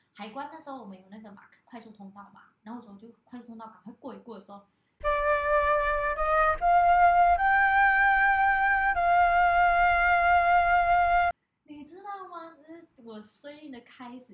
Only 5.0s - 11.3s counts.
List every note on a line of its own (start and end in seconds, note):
5.03 6.16 D5
6.16 6.55 D#5
6.60 7.37 F5
7.37 8.95 G5
8.95 11.31 F5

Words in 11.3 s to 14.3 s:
你知道吗？这是我生意的开始。